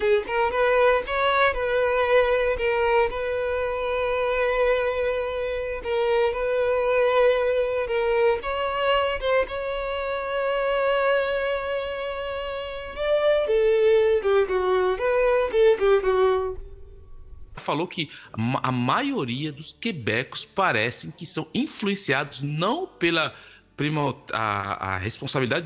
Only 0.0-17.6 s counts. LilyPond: \new Staff \with { instrumentName = "violin" } { \time 4/4 \tempo 4 = 116 gis'8 ais'8 b'4 cis''4 b'4~ | b'4 ais'4 b'2~ | b'2.~ b'16 ais'8.~ | ais'16 b'2. ais'8.~ |
ais'16 cis''4. c''8 cis''4.~ cis''16~ | cis''1~ | cis''4 d''4 a'4. g'8 | fis'4 b'4 a'8 g'8 fis'4 | }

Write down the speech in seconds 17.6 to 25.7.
falou que a maioria dos quebecos parecem que são influenciados não pela prima a, a responsabilidade